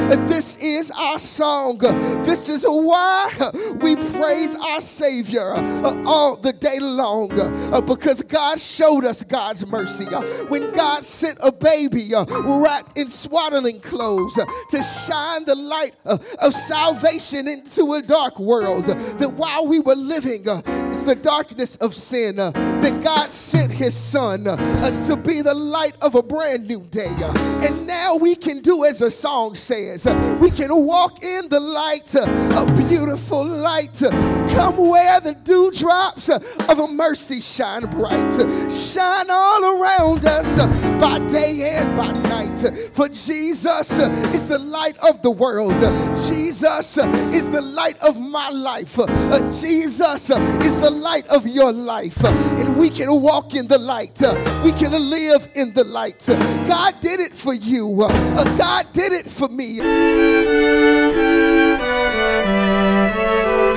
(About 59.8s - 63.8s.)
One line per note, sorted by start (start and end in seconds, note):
59.80 60.43 C#4
59.80 60.46 E4
59.80 61.78 A4
59.80 60.15 A5
60.16 60.45 G5
60.43 61.09 D4
60.43 61.11 F#5
60.51 61.14 D4
61.14 61.79 C#4
61.14 61.77 E4
61.14 61.79 G5
61.77 62.11 B3
61.77 63.09 B4
61.77 63.09 D5
61.77 62.45 F#5
62.11 62.43 A3
62.43 63.09 G3
62.43 63.76 E5
63.09 63.75 A3
63.09 63.43 A4
63.09 63.45 C#5
63.43 63.76 G4
63.43 63.76 B4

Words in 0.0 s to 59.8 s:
this is our song. Uh, this is why we praise our Savior all the day long because God showed us God's mercy. When God sent a baby wrapped in swaddling clothes to shine the light of salvation into a dark world, that while we were living in the darkness of sin, uh, that God sent His Son uh, to be the light of a brand new day. Uh, and now we can do as a song says, we can walk in the light, a beautiful light. Come where the dewdrops of a mercy shine bright, shine all around us by day and by night. For Jesus is the light of the world. Jesus is the light of my life. Jesus is the light of your life. And we can walk in the light. We can live in the light. God did it for you. God did it for me.